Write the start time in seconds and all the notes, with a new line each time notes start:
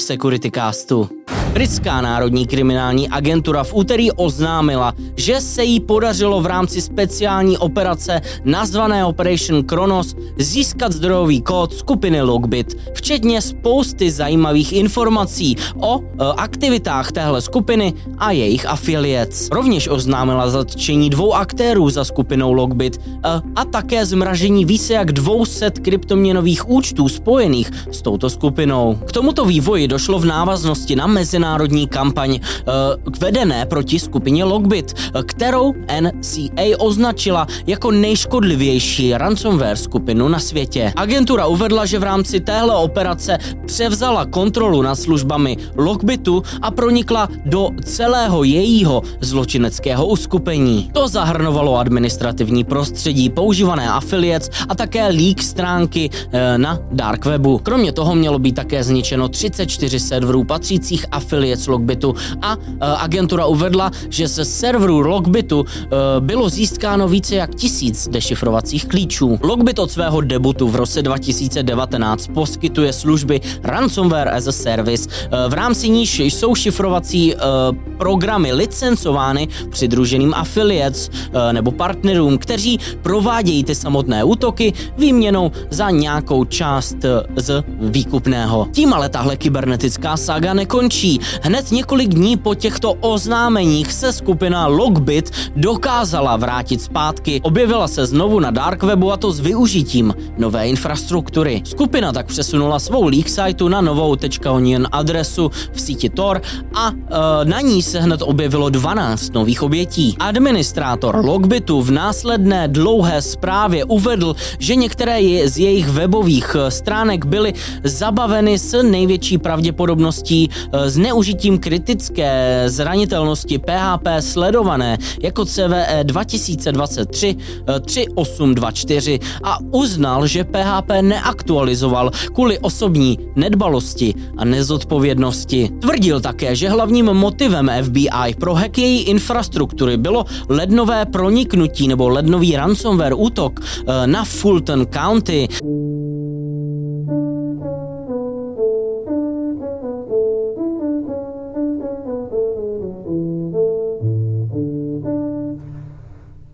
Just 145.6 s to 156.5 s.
145.60 D3
147.07 D4
147.60 C#4
148.06 B3
148.56 A3
149.06 D4
149.60 C#4
149.81 B3
150.09 A3
150.56 E4
150.79 D4
151.06 C#4
151.53 D4
151.80 C#4
152.05 B3
152.31 A3
152.55 G#3
152.80 F#3
153.05 E3
153.52 A3
154.00 A2
154.52 D3
155.04 D4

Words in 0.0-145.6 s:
Security Castu. Britská národní kriminální agentura v úterý oznámila, že se jí podařilo v rámci speciální operace nazvané Operation Kronos získat zdrojový kód skupiny Logbit, včetně spousty zajímavých informací o e, aktivitách téhle skupiny a jejich affiliates. Rovněž oznámila zatčení dvou aktérů za skupinou Logbit e, a také zmražení více jak 200 kryptoměnových účtů spojených s touto skupinou. K tomuto vývoji došlo v návaznosti na mezinárodní mezinárodní kampaň uh, vedené proti skupině Logbit, eh, kterou NCA označila jako nejškodlivější ransomware skupinu na světě. Agentura uvedla, že v rámci téhle operace převzala kontrolu nad službami Logbitu a pronikla do celého jejího zločineckého uskupení. To zahrnovalo administrativní prostředí, používané affiliates a také leak stránky e, na dark webu. Kromě toho mělo být také zničeno 34 serverů patřících affiliates affiliates Logbitu a e, agentura uvedla, že ze serveru Logbitu e, bylo získáno více jak tisíc dešifrovacích klíčů. Logbit od svého debutu v roce 2019 poskytuje služby Ransomware as a Service, e, v rámci níž jsou šifrovací programy licencovány přidruženým affiliates nebo partnerům, kteří provádějí ty samotné útoky výměnou za nějakou část z výkupného. Tím ale tahle kybernetická saga nekončí. Hned několik dní po těchto oznámeních se skupina Logbit dokázala vrátit zpátky. Objevila se znovu na dark webu a to s využitím nové infrastruktury. Skupina tak přesunula svou leak na novou .onion adresu v síti Tor a e, na ní se hned objevilo 12 nových obětí. Administrátor Logbitu v následné dlouhé zprávě uvedl, že některé z jejich webových e, stránek byly zabaveny s největší pravděpodobností e, z zneužitím kritické zranitelnosti PHP sledované jako CVE 2023 3824 a uznal, že PHP neaktualizoval kvůli osobní nedbalosti a nezodpovědnosti. Tvrdil také, že hlavním motivem FBI pro hack její infrastruktury bylo lednové proniknutí nebo lednový ransomware útok eh, na Fulton County